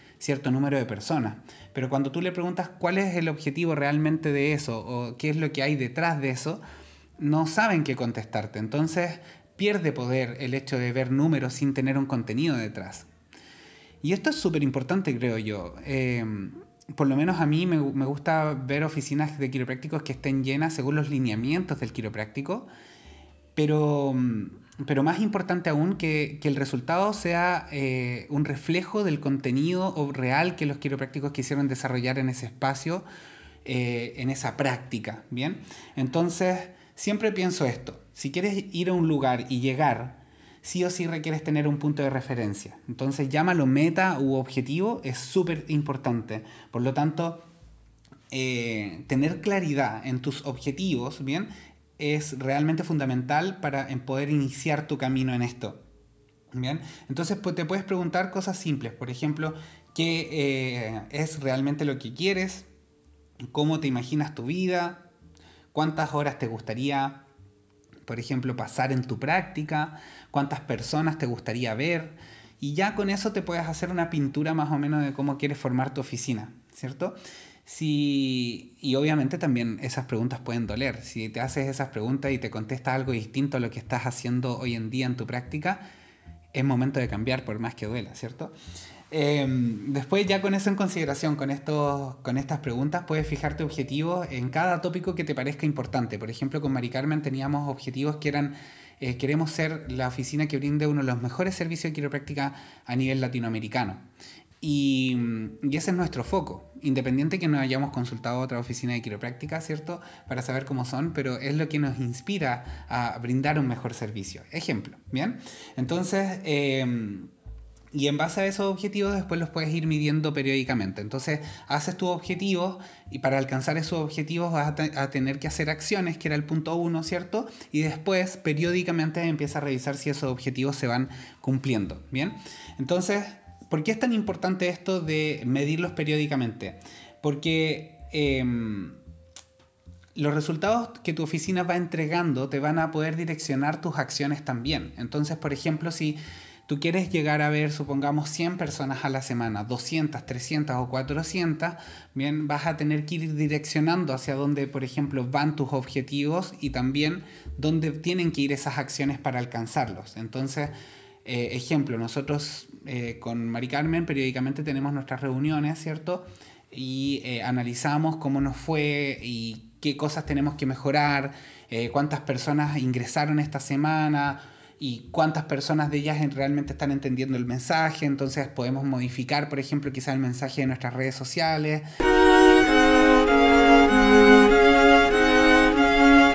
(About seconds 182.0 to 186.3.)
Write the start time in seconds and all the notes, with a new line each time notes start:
182.00 D#4 F#4 A#4 F#5
182.65 C4 D#4 G#4
183.27 A#3 C#4 F5
183.87 G#3 C4 F#5
184.48 C#4 F5
185.10 C4 D#4 F#5
185.72 C#4 F5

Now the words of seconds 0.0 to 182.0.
cierto número de personas? Pero cuando tú le preguntas cuál es el objetivo realmente de eso o qué es lo que hay detrás de eso, no saben qué contestarte. Entonces pierde poder el hecho de ver números sin tener un contenido detrás. Y esto es súper importante, creo yo. Eh, por lo menos a mí me, gusta ver oficinas de quiroprácticos que estén llenas según los lineamientos del quiropráctico, pero, pero más importante aún que, el resultado sea eh, un reflejo del contenido real que los quiroprácticos quisieron desarrollar en ese espacio, eh, en esa práctica, ¿bien? Entonces, siempre pienso esto, si quieres ir a un lugar y llegar sí o sí requieres tener un punto de referencia. Entonces, llámalo meta u objetivo, es súper importante. Por lo tanto, eh, tener claridad en tus objetivos, ¿bien? es realmente fundamental para poder iniciar tu camino en esto. Bien, entonces pues, te puedes preguntar cosas simples, por ejemplo, ¿qué eh, es realmente lo que quieres? ¿Cómo te imaginas tu vida? ¿Cuántas horas te gustaría, por ejemplo, pasar en tu práctica? ¿Cuántas personas te gustaría ver? Y ya con eso te puedes hacer una pintura más o menos de cómo quieres formar tu oficina, ¿cierto? Si, y obviamente también esas preguntas pueden doler. Si te haces esas preguntas y te contesta algo distinto a lo que estás haciendo hoy en día en tu práctica, es momento de cambiar por más que duela, ¿cierto? Em, después ya con eso en consideración, con, estos, con estas preguntas, puedes fijarte objetivos en cada tópico que te parezca importante. Por ejemplo, con Mari Carmen teníamos objetivos que eran, eh, queremos ser la oficina que brinde uno de los mejores servicios de quiropráctica a nivel latinoamericano. Y, ese es nuestro foco, independiente que no hayamos consultado otra oficina de quiropráctica, ¿cierto? Para saber cómo son, pero es lo que nos inspira a brindar un mejor servicio. Ejemplo, ¿bien? Entonces, em, y en base a esos objetivos después los puedes ir midiendo periódicamente. Entonces, haces tus objetivos y para alcanzar esos objetivos vas a, tener que hacer acciones, que era el punto uno, ¿cierto? Y después, periódicamente, empieza a revisar si esos objetivos se van cumpliendo, ¿bien? Entonces, ¿Por qué es tan importante esto de medirlos periódicamente? Porque em, los resultados que tu oficina va entregando te van a poder direccionar tus acciones también. Entonces, por ejemplo, si tú quieres llegar a ver, supongamos, 100 personas a la semana, 200, 300 o 400, bien, vas a tener que ir direccionando hacia dónde, por ejemplo, van tus objetivos y también dónde tienen que ir esas acciones para alcanzarlos. Entonces, eh, ejemplo, nosotros eh, con Mari Carmen periódicamente tenemos nuestras reuniones, ¿cierto? Y eh, analizamos cómo nos fue y qué cosas tenemos que mejorar, cuántas personas ingresaron esta semana y cuántas personas de ellas realmente están entendiendo el mensaje. Entonces podemos modificar, por ejemplo, quizá el mensaje de nuestras redes sociales.